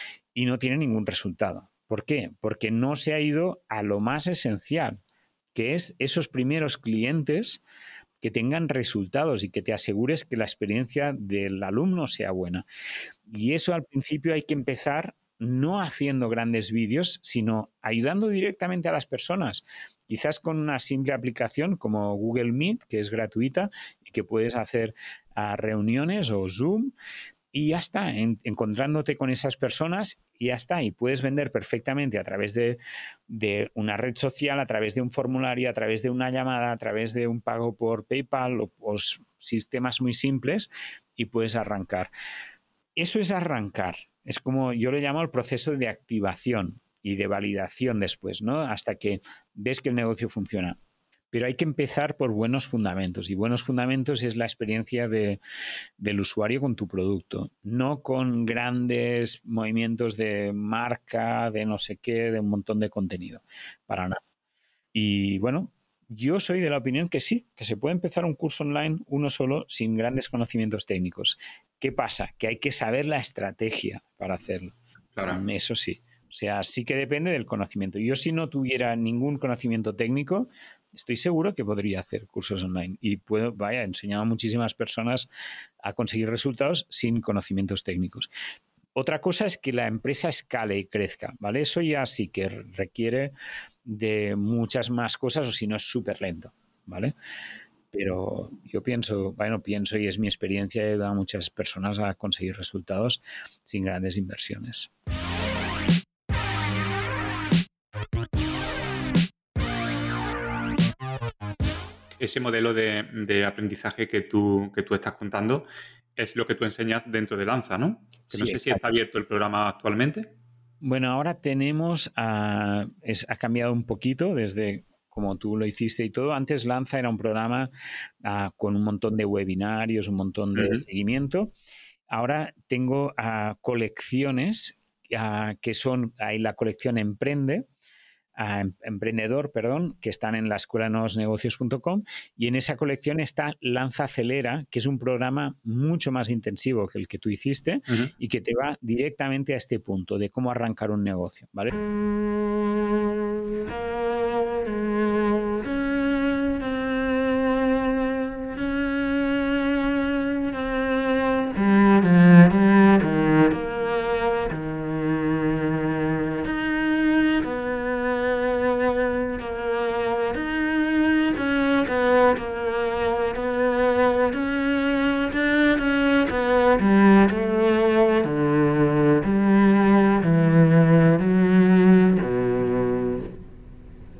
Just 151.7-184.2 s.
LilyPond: \new Staff \with { instrumentName = "cello" } { \time 4/4 \tempo 4 = 61 gis2 ais4 gis4 | cis'4 c'2 cis'4~ | cis'4 c'4 g8 f8 g8 dis8 | ais4 dis2 dis'4 |
b2 ais4 dis'4 | cis'8 b8 ais4 b4 cis'4 | d'8 cis'8 b8 g8 a4 d4 | g4 e4 fis4 b,4 | }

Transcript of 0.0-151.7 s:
y no tiene ningún resultado. ¿Por qué? Porque no se ha ido a lo más esencial, que es esos primeros clientes que tengan resultados y que te asegures que la experiencia del alumno sea buena. Y eso al principio hay que empezar no haciendo grandes vídeos, sino ayudando directamente a las personas. Quizás con una simple aplicación como Google Meet, que es gratuita y que puedes hacer a reuniones o Zoom, y ya está, encontrándote con esas personas y ya está. Y puedes vender perfectamente a través de, una red social, a través de un formulario, a través de una llamada, a través de un pago por PayPal o, o sistemas muy simples y puedes arrancar. Eso es arrancar. Es como yo le llamo el proceso de activación y de validación después, ¿no? Hasta que ves que el negocio funciona. Pero hay que empezar por buenos fundamentos y buenos fundamentos es la experiencia de, del usuario con tu producto, no con grandes movimientos de marca, de no sé qué, de un montón de contenido, para nada. Y bueno, yo soy de la opinión que sí, que se puede empezar un curso online uno solo sin grandes conocimientos técnicos. ¿Qué pasa? Que hay que saber la estrategia para hacerlo. Claro. Eso sí. O sea, sí que depende del conocimiento. Yo si no tuviera ningún conocimiento técnico, estoy seguro que podría hacer cursos online y puedo, vaya, he enseñado a muchísimas personas a conseguir resultados sin conocimientos técnicos. Otra cosa es que la empresa escale y crezca, ¿vale? Eso ya sí que requiere de muchas más cosas o si no es súper lento, ¿vale? Pero yo pienso, bueno, pienso y es mi experiencia, he ayudado a muchas personas a conseguir resultados sin grandes inversiones. Ese modelo de, aprendizaje que tú, que tú estás contando es lo que tú enseñas dentro de Lanza, ¿no? Que no sé si está abierto el programa actualmente. Bueno, ahora tenemos, ha cambiado un poquito desde como tú lo hiciste y todo. Antes Lanza era un programa ah, con un montón de webinarios, un montón de seguimiento. Ahora tengo ah, colecciones ah, que son, ahí la colección Emprende, Em, emprendedor, perdón, que están en la escuela negocios.com y en esa colección está Lanza Acelera, que es un programa mucho más intensivo que el que tú hiciste y que te va directamente a este punto de cómo arrancar un negocio, ¿vale?